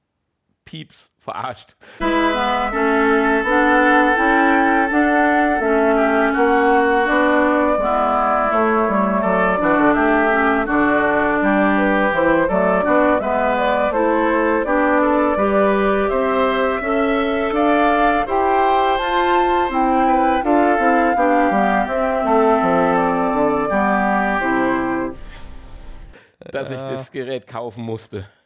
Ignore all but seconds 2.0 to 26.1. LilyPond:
<<
  \new Staff \with { instrumentName = "flute" } { \time 4/4 \tempo 4 = 83 e''2 fis''4 g''4 | fis''4 e''4 fis''4 d''4~ | d''4 cis''4 d''4 e''4 | d''4. b'8 c''8 d''4 e''8 |
d''8 c''4 d''2 e''8~ | e''4. f''4 g''4 a''8~ | a''8 g''4 f''2 e''8~ | e''4 d''2 c''4 | }
  \new Staff \with { instrumentName = "oboe" } { \time 4/4 b'4 a'2.~ | a'4. g'8 fis'2 | e'2 a'8 fis'8 g'4 | fis'4 g'4. a'8 fis'8 b'8~ |
b'8 a'4 g'8 a'8 b'4 c''8~ | c''8 e''4 d''4 c''4.~ | c''4 b'8 a'4 g'4. | a'2 g'2 | }
  \new Staff \with { instrumentName = "clarinet" } { \time 4/4 e'8 b8 cis'4 d'4 e'4 | d'4 cis'2 d'4 | b4 a4. d'4 cis'8 | d'2 e'8 a8 d'8 b8~ |
b8 e'4 d'4 g'4.~ | g'8 a'2 g'4 f'8~ | f'8 e'4 f'8 e'8 d'8 b8 c'8~ | c'2 b4 e'4 | }
  \new Staff \with { instrumentName = "bassoon" } { \time 4/4 gis4 a4 b4 cis'4 | d'4 a4 ais4 b4 | gis4 a8 g8 fis8 e16 d16 a4 | d4 g4 e8 fis8 b8 gis8~ |
gis8 a4 b4 g4 c'8~ | c'8 cis'4 d'4 e'4 f'8~ | f'8 c'4 d'8 c'8 b8 g8 c'8 | a8 f4 d8 g4 c4 | }
>>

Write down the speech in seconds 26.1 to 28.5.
dass ich Ja. das Gerät kaufen musste.